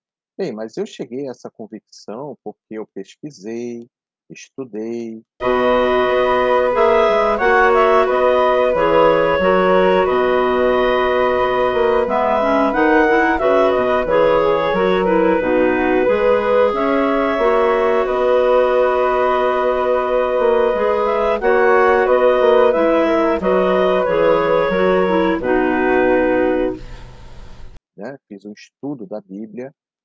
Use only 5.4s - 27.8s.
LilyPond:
<<
  \new Staff \with { instrumentName = "clarinet" } { \time 4/4 \tempo 4 = 90 dis''2 e''4 fis''8 e''8 | dis''4 cis''2 dis''4~ | dis''2 e''4 fis''4 | e''8 dis''8 cis''4. b'4.~ |
b'4 e''2 dis''4~ | dis''2.~ dis''8 e''8 | fis''4 dis''4 e''4 dis''4 | cis''2 b'2 | }
  \new Staff \with { instrumentName = "flute" } { \time 4/4 b'2. cis''4 | b'2 ais'4 b'4~ | b'2.~ b'8 ais'8 | b'4. gis'8 ais'4 fis'4 |
b'4 cis''2 b'4~ | b'1 | cis''4 b'4. ais'8 b'4~ | b'4 ais'4 fis'2 | }
  \new Staff \with { instrumentName = "clarinet" } { \time 4/4 fis'2 gis'4 fis'4~ | fis'4 gis'4 fis'2~ | fis'2 b8 cis'8 dis'8 e'8 | fis'4 gis'4 fis'8 e'8 dis'4 |
gis'2 fis'2~ | fis'2. gis'4 | fis'2 e'4 fis'4 | gis'4 fis'8 e'8 dis'2 | }
  \new Staff \with { instrumentName = "bassoon" } { \time 4/4 b,4 b4 ais8 gis8 ais4 | b4 e4 fis4 b,4~ | b,4 b8 ais8 gis4 dis4 | cis8 b,8 e4 fis4 b,4 |
gis4 cis'4 ais4 b4~ | b2~ b8 ais8 gis4 | ais4 b8 ais8 gis4 fis4 | e4 fis4 b,2 | }
>>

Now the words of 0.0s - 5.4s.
Bem, mas eu cheguei a essa convicção porque eu pesquisei, estudei,